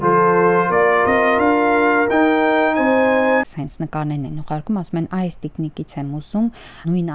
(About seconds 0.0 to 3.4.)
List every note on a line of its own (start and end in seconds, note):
0.00 0.69 F3
0.00 2.07 F4
0.00 0.67 A4
0.00 0.71 C5
0.67 1.04 A#3
0.67 2.74 A#4
0.67 1.06 D5
1.05 1.37 C4
1.05 1.39 D#5
1.37 2.06 D4
1.37 2.08 F5
2.09 2.78 D#4
2.09 3.44 D#4
2.09 2.75 G5
2.75 3.44 C4
2.75 3.44 C5
2.75 3.44 G#5